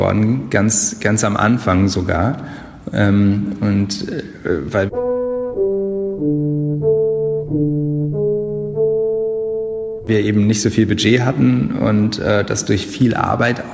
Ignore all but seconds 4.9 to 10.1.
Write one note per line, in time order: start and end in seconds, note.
4.92 5.55 B3
5.55 6.18 G3
6.18 6.81 D3
6.81 7.45 A3
7.50 8.12 D3
8.12 8.74 G#3
8.74 10.03 A3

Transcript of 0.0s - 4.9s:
worden, ganz, ganz am Anfang sogar. Ähm, und äh, weil